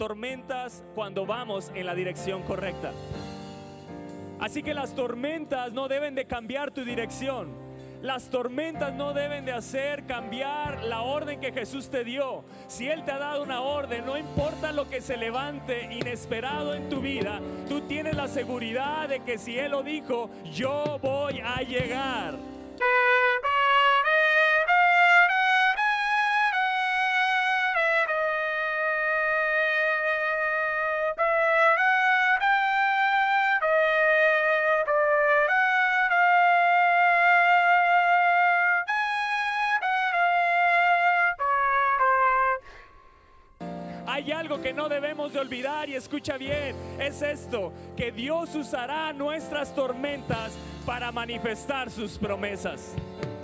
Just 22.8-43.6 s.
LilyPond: \new Staff \with { instrumentName = "trumpet" } { \time 4/4 \tempo 4 = 97 b'4 cis''4 dis''4 f''4 | fis''8. gis''4~ gis''16 fis''2 | e''8 dis''2.~ dis''8~ | dis''4. e''4 fis''4 g''8~ |
g''4. dis''2 d''8~ | d''8 fis''4 f''2~ f''8~ | f''2 gis''4. fis''8 | f''2 cis''4 c''4 | }